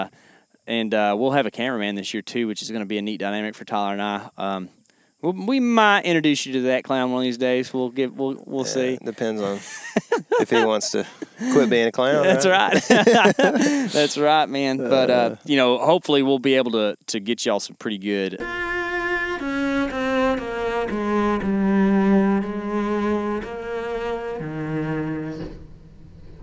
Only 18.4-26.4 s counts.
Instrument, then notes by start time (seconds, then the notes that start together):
cello
18.40 F4
19.40 C#4
19.90 C4
20.38 A#3
20.90 G#3
21.42 G3
22.41 G#3
23.43 A#3
24.40 D#3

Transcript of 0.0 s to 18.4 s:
uh, and uh, we'll have a cameraman this year too, which is going to be a neat dynamic for Tyler and I. Um, we'll, we might introduce you to that clown one of these days. We'll give. We'll we'll Yeah, see. Depends on if he wants to quit being a clown. That's right. right. That's right, man. But uh, you know, hopefully we'll be able to to get y'all some pretty good